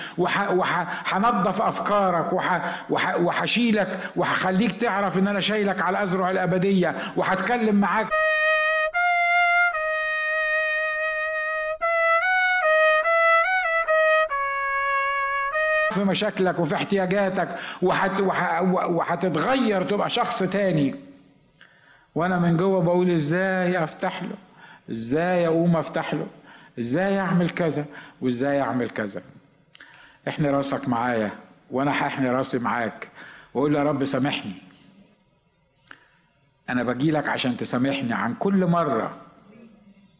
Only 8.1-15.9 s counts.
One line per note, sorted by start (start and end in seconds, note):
8.10 8.91 D#5
8.93 9.73 F5
9.73 11.78 D#5
11.80 12.21 E5
12.21 12.62 F#5
12.62 13.03 D#5
13.03 13.43 E5
13.43 13.64 F#5
13.64 13.84 E5
13.86 14.27 D#5
14.29 15.52 C#5
15.52 15.90 D#5